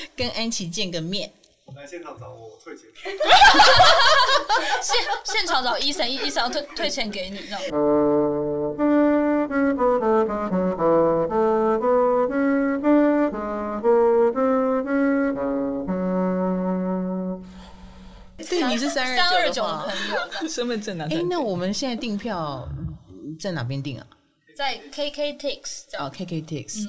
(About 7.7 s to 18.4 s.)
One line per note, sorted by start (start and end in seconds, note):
7.70 8.72 D3
8.77 9.48 D4
9.48 9.74 C#4
9.77 9.99 B3
9.99 10.25 A3
10.27 10.50 G#3
10.50 10.75 F#3
10.77 11.28 E3
11.28 11.79 A3
11.79 12.28 B3
12.28 12.78 C#4
12.82 13.31 D4
13.31 13.82 G#3
13.82 14.33 A#3
14.34 14.84 C4
14.84 15.33 C#4
15.33 15.84 C#3
15.86 17.39 F#3